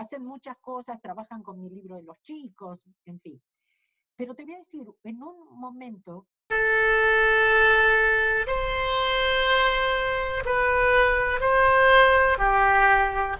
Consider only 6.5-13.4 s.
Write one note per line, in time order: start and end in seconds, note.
6.50 8.46 A4
8.46 10.43 C5
10.45 11.40 B4
11.40 12.37 C5
12.37 13.36 G4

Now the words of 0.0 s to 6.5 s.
Hacen muchas cosas, trabajan con mi libro de los chicos, en fin. Pero te voy a decir, en un momento